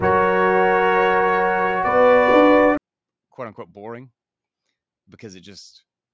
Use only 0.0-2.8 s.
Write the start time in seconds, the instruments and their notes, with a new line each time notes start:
0.00 tuba F#3, trombone F#4, horn A#4, trumpet C#5
1.83 tuba B3, horn B4, trumpet D5
2.32 tuba D4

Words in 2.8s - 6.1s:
quote unquote boring because it just